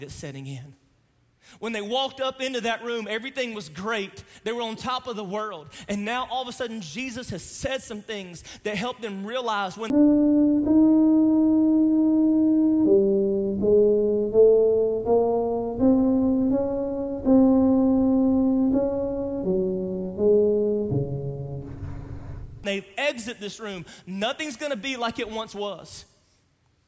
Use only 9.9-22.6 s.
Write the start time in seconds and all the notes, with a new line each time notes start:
9.90 D4
10.65 D#4
12.85 G3
13.61 G#3
14.32 A3
15.05 A#3
15.79 C4
16.50 C#4
17.25 C4
18.72 C#4
19.44 F#3
20.17 G#3
20.91 C#3